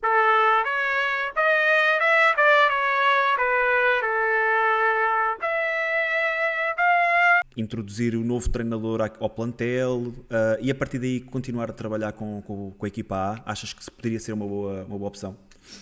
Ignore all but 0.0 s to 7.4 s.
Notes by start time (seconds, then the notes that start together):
0.02 A4
0.64 C#5
1.36 D#5
2.00 E5
2.36 D5
2.69 C#5
3.37 B4
4.02 A4
5.41 E5
6.77 F5